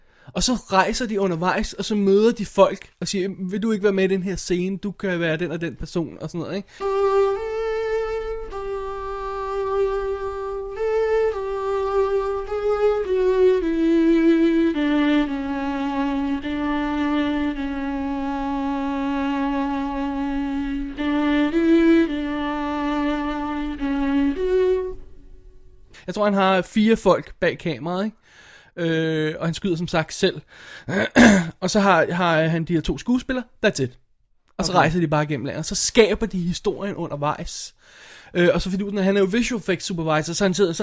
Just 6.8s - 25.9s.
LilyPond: \new Staff \with { instrumentName = "viola" } { \time 4/4 \tempo 4 = 106 g'4 a'2 g'4~ | g'2. a'4 | g'2 gis'4 fis'4 | e'2 d'4 cis'4~ |
cis'4 d'2 cis'4~ | cis'1~ | cis'4 d'4 e'4 d'4~ | d'2 cis'4 fis'4 | }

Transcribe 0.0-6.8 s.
Og så rejser de undervejs, og så møder de folk og siger, vil du ikke være med i den her scene? Du kan være den og den person, og sådan noget, ikke?